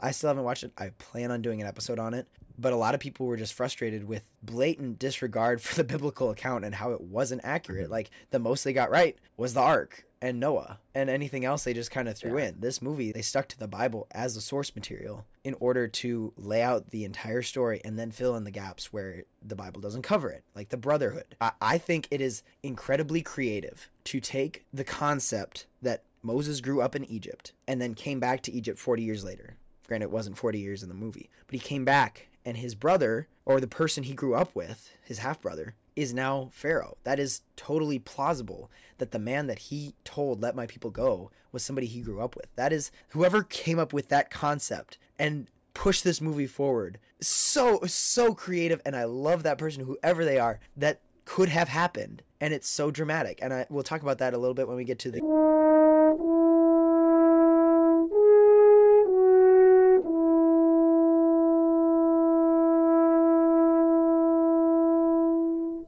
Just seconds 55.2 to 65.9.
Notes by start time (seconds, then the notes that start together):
55.20 D#4
56.18 E4
58.11 G#4
59.05 F#4
60.04 E4